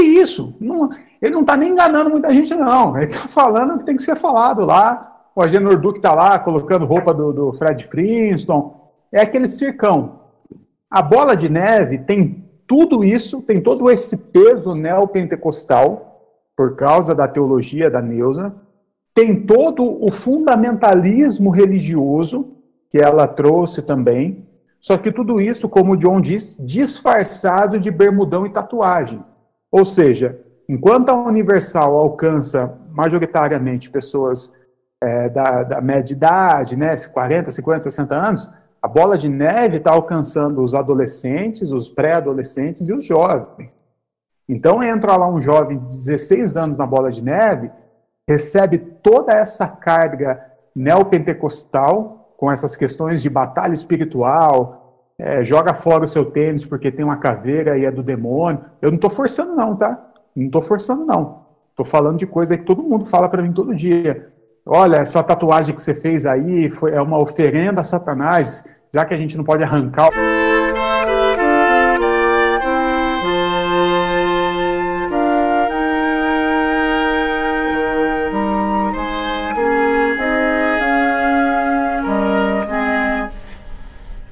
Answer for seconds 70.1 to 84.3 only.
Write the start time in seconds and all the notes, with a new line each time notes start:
70.10 A3 E4 A4 C5
70.72 A4 C5
70.78 E5
71.06 G4 B4
71.35 D4 F4 A4 F5
71.67 C4
71.97 A#3 D5 G5
72.60 C4 E4 C5
73.21 F3 F4 A5
75.09 D4 A#4 F5
75.67 D#4 G5
77.71 D#3
78.31 G3 A#5
78.92 G#3 C5 G#5
79.54 A#3 C#4 G#4
80.16 C4 D#4 D#5
80.79 C#4 F5
82.02 G3 A#4 D#5
82.65 G#3 C4 G#4